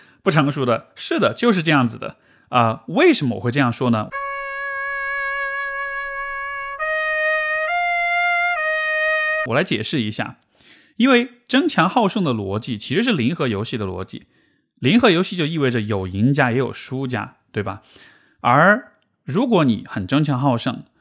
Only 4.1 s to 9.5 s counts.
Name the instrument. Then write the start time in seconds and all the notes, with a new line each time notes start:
trumpet
4.12 C#5
6.79 D#5
7.67 F5
8.55 D#5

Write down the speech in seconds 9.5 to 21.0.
我来解释一下。因为争强好胜的逻辑其实是零和游戏的逻辑，零和游戏就意味着有赢家也有输家，对吧？而如果你很争强好胜，